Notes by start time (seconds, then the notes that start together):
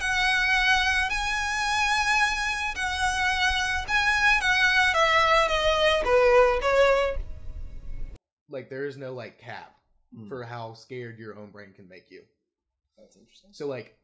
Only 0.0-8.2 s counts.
0.00 F#5
1.09 G#5
2.75 F#5
3.88 G#5
4.40 F#5
4.94 E5
5.47 D#5
6.04 B4
6.61 C#5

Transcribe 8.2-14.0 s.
like there is no like cap mm. for how scared your own brain can make you. that's interesting. So like